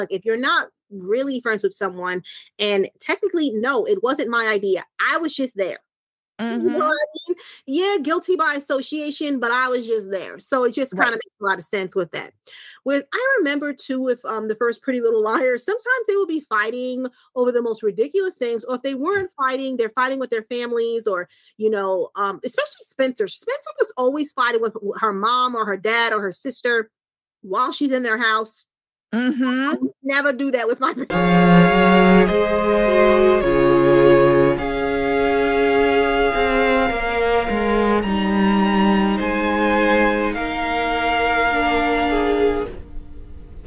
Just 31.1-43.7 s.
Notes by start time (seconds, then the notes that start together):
31.10 F3 G#4 C#5 F5
31.69 F#3
32.26 G#3 C5 D#5
32.85 F#4
33.40 C#3 F4 G#4 C#5
34.57 C#4 G#4 C#5 F5
36.34 C4
36.87 A#3 A#4
37.49 G#3
38.01 G3 D#4 A#5
39.16 G#3 C5 G#5
40.33 A#3 A#4 F5
41.51 D4
42.09 G#4